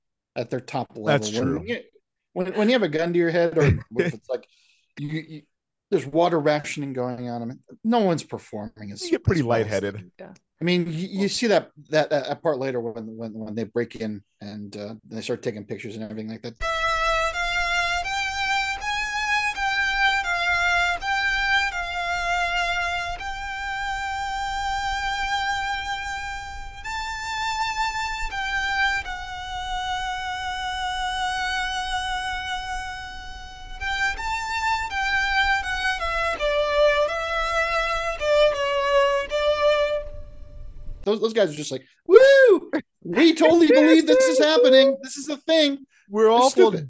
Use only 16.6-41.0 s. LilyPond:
\new Staff \with { instrumentName = "violin" } { \time 4/4 \tempo 4 = 82 e''4 f''4 g''4 gis''4 | g''4 f''4 g''4 f''4~ | f''4 g''2.~ | g''2 a''2 |
g''4 fis''2.~ | fis''2.~ fis''8 g''8 | a''4 g''4 fis''8 e''8 d''4 | e''4. d''8 cis''4 d''4 | }